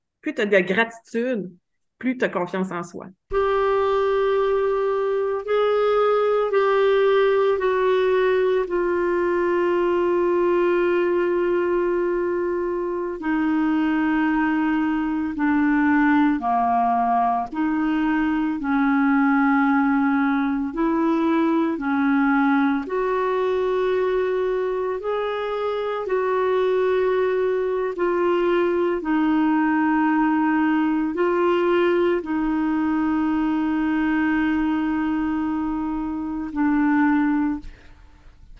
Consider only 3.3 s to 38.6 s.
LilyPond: \new Staff \with { instrumentName = "clarinet" } { \time 4/4 \tempo 4 = 56 g'2 gis'4 g'4 | fis'4 f'2.~ | f'4~ f'16 dis'2 d'8.~ | d'16 ais4 dis'4 cis'4.~ cis'16~ |
cis'16 e'4 cis'4 fis'4.~ fis'16~ | fis'16 gis'4 fis'4.~ fis'16 f'4 | dis'2 f'4 dis'4~ | dis'2. d'4 | }